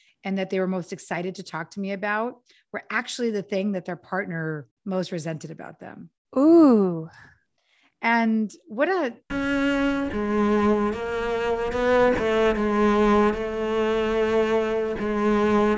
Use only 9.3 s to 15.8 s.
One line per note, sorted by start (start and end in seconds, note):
9.30 10.09 C#4
10.12 10.93 G#3
10.93 11.72 A#3
11.72 12.12 B3
12.18 12.55 A3
12.55 13.33 G#3
13.33 14.95 A3
14.99 15.78 G#3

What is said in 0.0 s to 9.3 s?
and that they were most excited to talk to me about were actually the thing that their partner most resented about them. Ooh. And what a